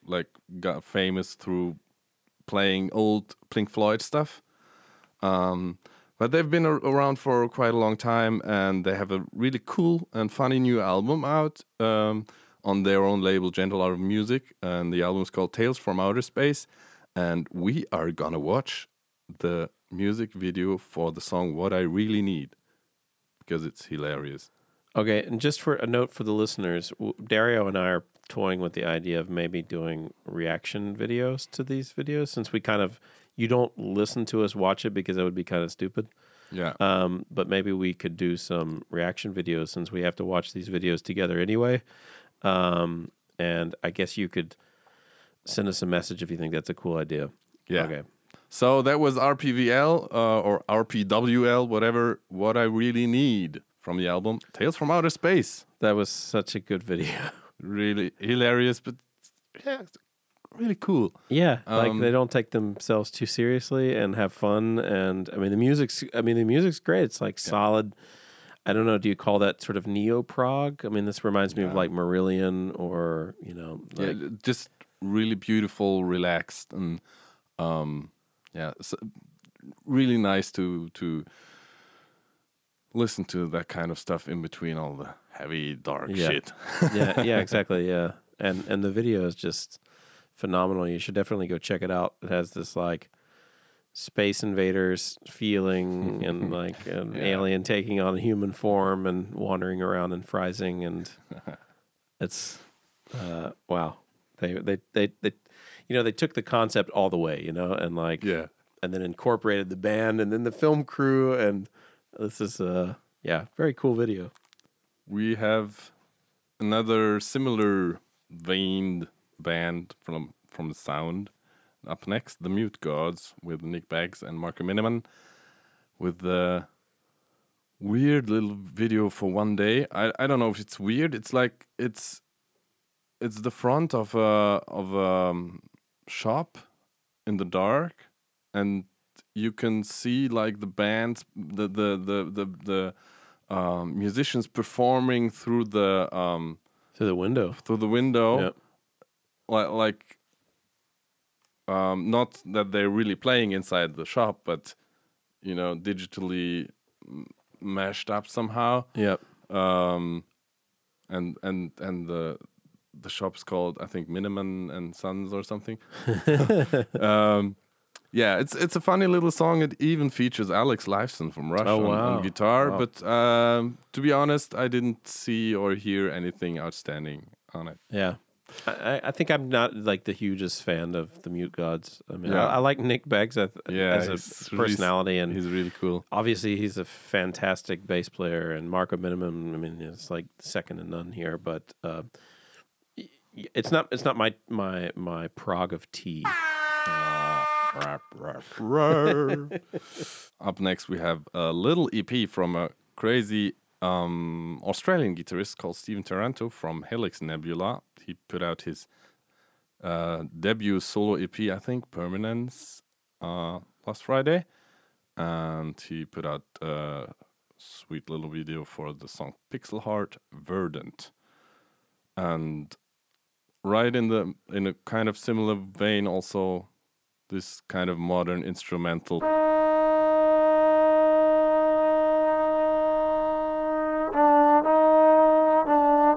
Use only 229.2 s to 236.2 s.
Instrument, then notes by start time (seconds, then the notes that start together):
trombone
229.21 D#4
234.13 D4
234.63 D#4
235.65 D4